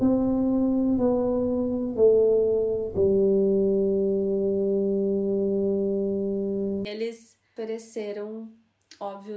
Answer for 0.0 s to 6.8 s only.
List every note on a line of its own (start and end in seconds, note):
0.00 0.97 C4
0.97 1.96 B3
1.96 2.94 A3
2.96 6.85 G3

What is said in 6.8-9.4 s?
eles ofereceram, óbvio,